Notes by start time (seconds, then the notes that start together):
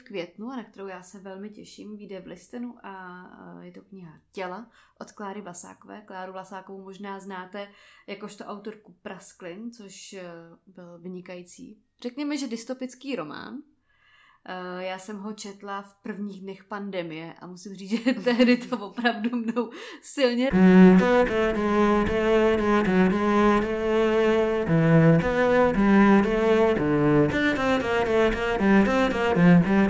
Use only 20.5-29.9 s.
20.52 F#3
20.99 B3
21.28 A3
21.54 G#3
22.07 A3
22.59 G#3
22.85 F#3
23.10 G#3
23.62 A3
24.67 E3
25.22 B3
25.75 G3
26.23 A3
26.78 D3
27.32 D4
27.56 C4
27.80 A#3
28.06 A3
28.33 A#3
28.59 G3
28.85 C4
29.11 A#3
29.35 F3
29.65 G3